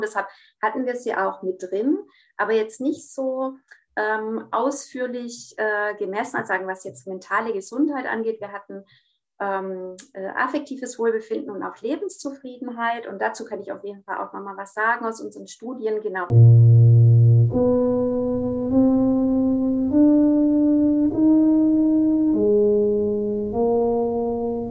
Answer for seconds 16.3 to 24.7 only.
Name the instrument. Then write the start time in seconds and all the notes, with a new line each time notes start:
tuba
16.30 A#2
17.53 B3
18.70 C4
19.91 D4
21.13 D#4
22.33 G#3
23.53 A#3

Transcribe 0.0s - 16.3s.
Deshalb hatten wir sie auch mit drin, aber jetzt nicht so ähm, ausführlich äh, gemessen, als sagen, was jetzt mentale Gesundheit angeht. Wir hatten ähm, äh, affektives Wohlbefinden und auch Lebenszufriedenheit. Und dazu kann ich auf jeden Fall auch nochmal was sagen aus unseren Studien, genau